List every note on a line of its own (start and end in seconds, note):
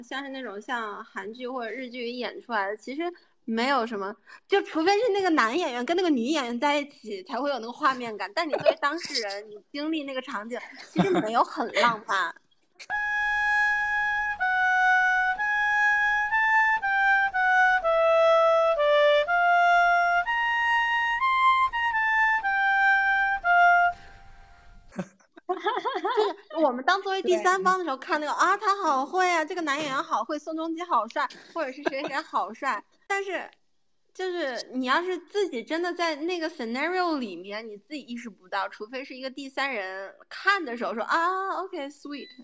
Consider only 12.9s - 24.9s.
12.90 14.36 G#5
14.39 15.36 F#5
15.36 16.30 G#5
16.30 16.79 A5
16.81 17.29 G5
17.33 17.81 F#5
17.81 18.76 E5
18.76 19.25 D5
19.26 20.23 F5
20.24 21.19 A#5
21.19 21.68 C6
21.71 21.92 A#5
21.92 22.41 A5
22.41 23.39 G5
23.43 23.91 F5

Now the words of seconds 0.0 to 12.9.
像是那种像韩剧或者日剧演出来的，其实。没有什么，就除非是那个男演员跟那个女演员在一起才会有那个画面感。但你作为当事人，你经历那个场景，其实没有很浪漫。